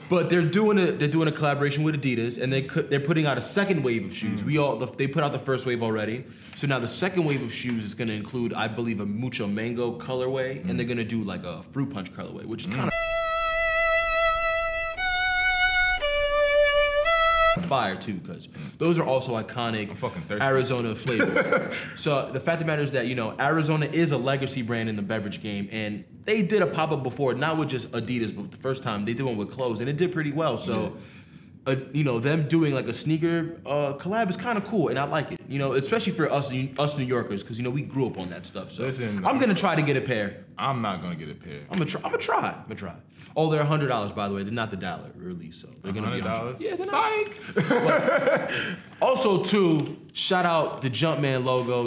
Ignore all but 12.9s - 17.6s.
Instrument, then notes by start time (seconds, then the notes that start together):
violin
12.90 E5
14.96 F#5
16.01 D5
17.04 E5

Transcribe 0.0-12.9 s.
But they're doing a they're doing a collaboration with Adidas, and they could, they're putting out a second wave of shoes. We all the, they put out the first wave already, so now the second wave of shoes is going to include, I believe, a mucho mango colorway, and they're going to do like a fruit punch colorway, which is kind